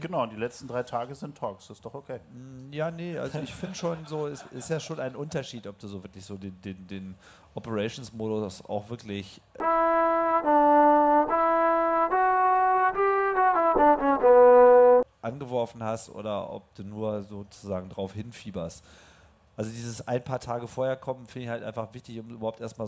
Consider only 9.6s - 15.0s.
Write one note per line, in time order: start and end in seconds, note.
9.60 10.43 E4
10.43 11.27 D4
11.29 12.10 E4
12.10 12.94 F#4
12.94 13.35 G4
13.35 13.55 F#4
13.55 13.76 E4
13.77 13.98 D4
13.99 14.19 C#4
14.21 15.03 B3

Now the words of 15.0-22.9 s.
angeworfen hast oder ob du nur sozusagen drauf hinfieberst. Also dieses ein paar Tage vorher kommen, finde ich halt einfach wichtig, um überhaupt erstmal